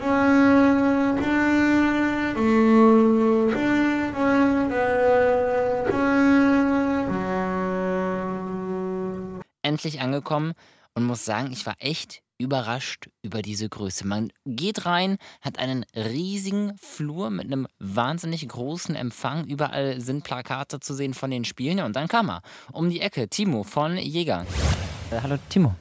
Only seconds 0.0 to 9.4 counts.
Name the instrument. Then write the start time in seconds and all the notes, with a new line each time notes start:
double bass
0.00 C#4
1.20 D4
2.35 A3
3.54 D4
4.13 C#4
4.69 B3
5.90 C#4
7.07 F#3